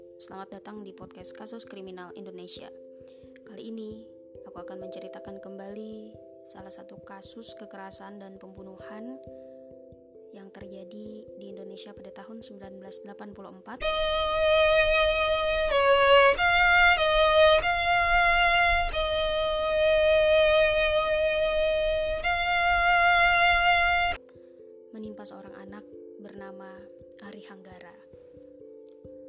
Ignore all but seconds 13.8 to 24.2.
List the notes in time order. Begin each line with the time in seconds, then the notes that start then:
13.81 D#5
15.70 C#5
16.37 F5
16.97 D#5
17.62 F5
18.92 D#5
22.22 F5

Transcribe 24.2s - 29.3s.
menimpa seorang anak bernama Ari Hanggara.